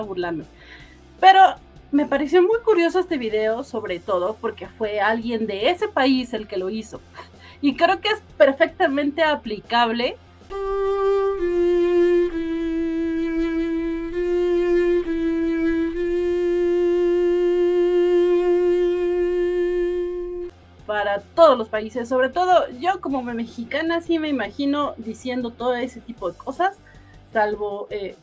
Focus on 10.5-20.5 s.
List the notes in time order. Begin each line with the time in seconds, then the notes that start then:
10.50 G4
11.38 F4
12.31 E4
14.12 F4
15.05 E4
15.94 F4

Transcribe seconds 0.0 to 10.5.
burlarme. Pero me pareció muy curioso este video, sobre todo porque fue alguien de ese país el que lo hizo. Y creo que es perfectamente aplicable